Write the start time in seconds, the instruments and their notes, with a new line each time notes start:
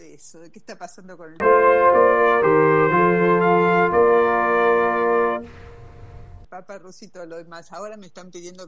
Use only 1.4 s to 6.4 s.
1.40 tuba A3, trombone F4, trumpet C5, horn C5
1.93 tuba A#3, trumpet D5
2.17 horn A#4
2.41 tuba D#3, trombone G4, trumpet C5
2.90 tuba F3, trombone F4, horn A4
3.40 trumpet F5
3.91 tuba A#3, horn A#4, trumpet D5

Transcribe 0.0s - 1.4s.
de eso, de qué está pasando con el